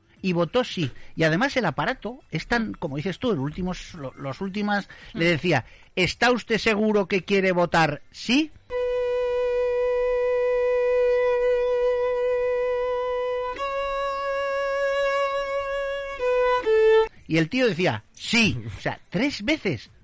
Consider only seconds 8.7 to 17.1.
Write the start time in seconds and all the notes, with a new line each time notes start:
8.70 B4
13.57 C#5
16.18 B4
16.64 A4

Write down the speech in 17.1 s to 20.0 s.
Y el tío decía sí. O sea, tres veces.